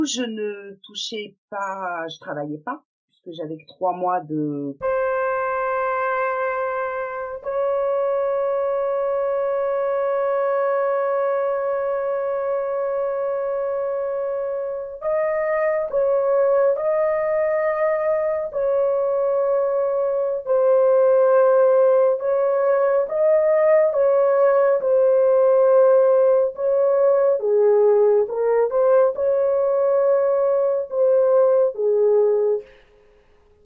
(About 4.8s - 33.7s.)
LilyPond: \new Staff \with { instrumentName = "horn" } { \time 4/4 \tempo 4 = 69 c''2. cis''4~ | cis''1~ | cis''2.~ cis''8. dis''16~ | dis''8. cis''4 dis''2 cis''16~ |
cis''2 c''2 | cis''4 dis''4 cis''4 c''4~ | c''4 cis''4 gis'4 ais'8 c''8 | cis''2 c''4 gis'4 | }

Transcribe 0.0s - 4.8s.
je ne touchais pas, je travaillais pas, puisque j'avais que trois mois de